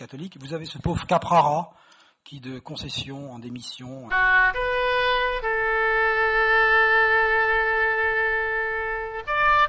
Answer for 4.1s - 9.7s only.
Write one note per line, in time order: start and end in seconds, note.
4.10 4.53 F#4
4.54 5.42 B4
5.42 9.23 A4
9.26 9.68 D5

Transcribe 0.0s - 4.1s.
catholique, vous avez ce pauvre Caprara qui de concession en démission